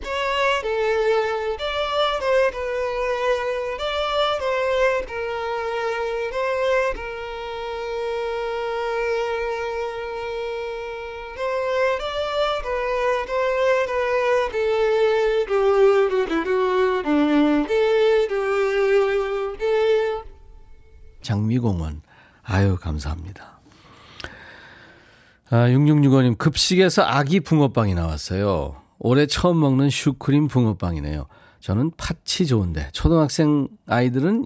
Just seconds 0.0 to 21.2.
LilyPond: \new Staff \with { instrumentName = "violin" } { \time 4/4 \tempo 4 = 95 cis''4 a'4. d''4 c''8 | b'2 d''4 c''4 | ais'2 c''4 ais'4~ | ais'1~ |
ais'2 c''4 d''4 | b'4 c''4 b'4 a'4~ | a'8 g'4 fis'16 e'16 fis'4 d'4 | a'4 g'2 a'4 | }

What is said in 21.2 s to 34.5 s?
장미공원. 아유, 감사합니다. 아, 6665님, 급식에서 아기 붕어빵이 나왔어요. 올해 처음 먹는 슈크림 붕어빵이네요. 저는 팥이 좋은데, 초등학생 아이들은